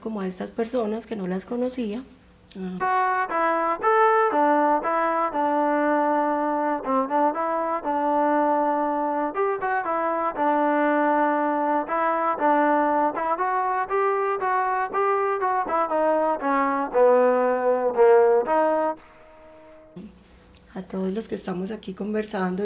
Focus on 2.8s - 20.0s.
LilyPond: \new Staff \with { instrumentName = "trombone" } { \time 4/4 \tempo 4 = 119 fis'4 e'4 a'4 d'4 | e'4 d'2. | c'8 d'8 e'4 d'2~ | d'4 g'8 fis'8 e'4 d'4~ |
d'2 e'4 d'4~ | d'8 e'8 fis'4 g'4 fis'4 | g'4 fis'8 e'8 dis'4 cis'4 | b2 ais4 dis'4 | }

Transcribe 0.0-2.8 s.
como a estas personas que no las conocía.